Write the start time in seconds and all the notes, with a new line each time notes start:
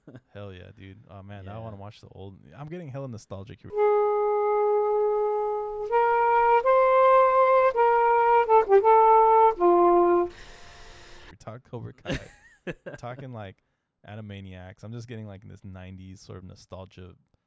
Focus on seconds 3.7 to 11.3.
3.70 G#4
5.89 A#4
6.63 C5
7.74 A#4
8.45 A4
8.66 G4
8.81 A4
9.55 F4